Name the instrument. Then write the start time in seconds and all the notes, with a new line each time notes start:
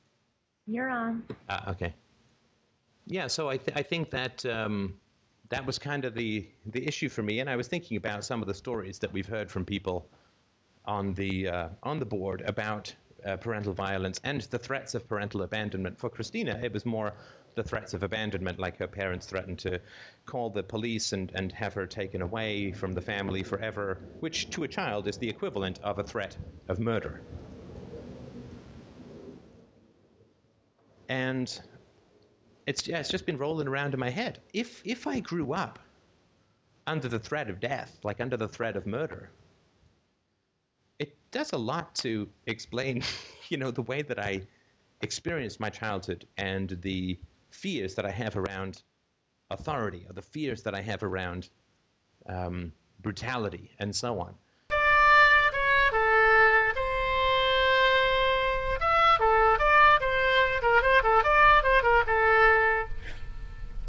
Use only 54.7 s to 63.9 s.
oboe
54.70 D5
55.52 C#5
55.92 A4
56.75 C5
58.80 E5
59.19 A4
59.59 D5
60.00 C5
60.61 A#4
60.82 C5
61.03 A4
61.23 D5
61.63 C5
61.82 A#4
62.07 A4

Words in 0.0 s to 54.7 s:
You're on. Uh, okay. Yeah, so I, th- I think that um, that was kind of the, the issue for me. And I was thinking about some of the stories that we've heard from people on the, uh, on the board about uh, parental violence and the threats of parental abandonment. For Christina, it was more the threats of abandonment, like her parents threatened to call the police and, and have her taken away from the family forever, which to a child is the equivalent of a threat of murder. and it's yeah, it's just been rolling around in my head. If if I grew up under the threat of death, like under the threat of murder, it does a lot to explain, you know, the way that I experienced my childhood and the fears that I have around authority or the fears that I have around um, brutality and so on.